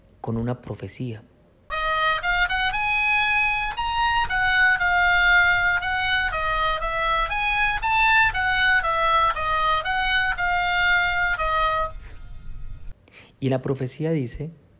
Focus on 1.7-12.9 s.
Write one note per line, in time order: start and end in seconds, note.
1.70 2.21 D#5
2.22 2.48 F5
2.49 2.72 F#5
2.72 3.74 G#5
3.76 4.27 A#5
4.29 4.79 F#5
4.79 5.80 F5
5.80 6.31 F#5
6.31 6.80 D#5
6.80 7.29 E5
7.29 7.79 G#5
7.82 8.33 A5
8.33 8.82 F#5
8.82 9.33 E5
9.34 9.84 D#5
9.84 10.34 F#5
10.37 11.37 F5
11.37 11.88 D#5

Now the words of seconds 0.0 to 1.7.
con una profecía.